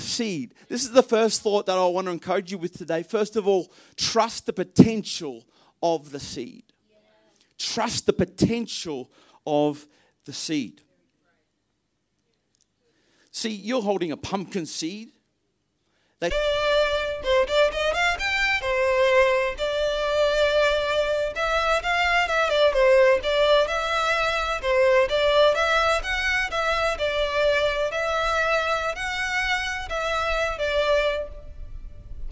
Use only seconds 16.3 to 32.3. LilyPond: \new Staff \with { instrumentName = "violin" } { \time 4/4 \tempo 4 = 128 d''2 c''8 d''8 dis''8 f''8 | g''4 c''2 d''4~ | d''2~ d''8. e''4 f''16~ | f''8. e''8 d''8 c''4 d''4 e''16~ |
e''4.~ e''16 c''4 d''4 e''16~ | e''8. fis''4 e''4 d''4~ d''16~ | d''8. e''2~ e''16 fis''4~ | fis''4 e''4. d''4. | }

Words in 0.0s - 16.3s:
seed. This is the first thought that I want to encourage you with today. First of all, trust the potential of the seed. Trust the potential of the seed. See, you're holding a pumpkin seed. They